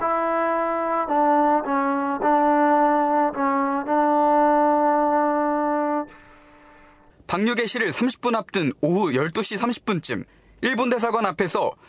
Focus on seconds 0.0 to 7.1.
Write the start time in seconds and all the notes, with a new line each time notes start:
0.00 E4
1.08 D4
1.64 C#4
2.22 D4
3.33 C#4
3.86 D4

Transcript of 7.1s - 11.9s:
방류 개시를 30분 앞둔 오후 12시 30분쯤 일본 대사관 앞에서